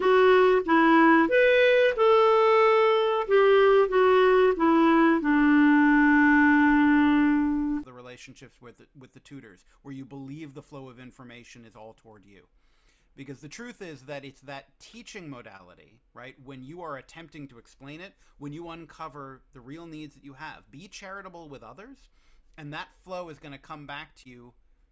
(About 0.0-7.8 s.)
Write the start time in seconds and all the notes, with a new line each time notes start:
0.00 F#4
0.65 E4
1.28 B4
1.96 A4
3.27 G4
3.88 F#4
4.56 E4
5.20 D4